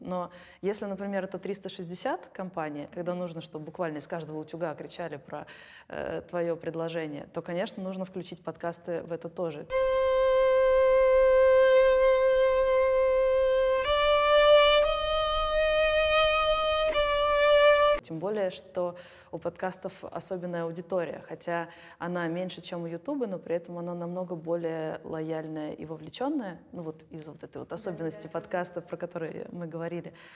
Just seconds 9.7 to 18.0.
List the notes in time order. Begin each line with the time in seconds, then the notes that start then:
9.70 C5
13.84 D5
14.84 D#5
16.94 D5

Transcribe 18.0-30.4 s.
Тем более, что у подкастов особенная аудитория хотя она меньше, чем у Ютуба, но при этом она намного более лояльная и вовлеченная, ну вот из-за вот этой вот особенности да, подкаста, про которые мы говорили.